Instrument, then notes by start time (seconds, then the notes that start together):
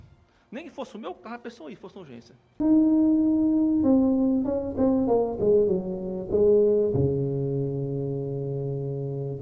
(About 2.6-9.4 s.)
tuba
2.60 D#4
3.83 C4
4.44 C#4
4.77 C4
5.07 A#3
5.40 G#3
5.67 F#3
6.31 G#3
6.93 C#3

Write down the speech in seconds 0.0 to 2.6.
Nem que fosse o meu carro, a pessoa ia, fosse uma urgência.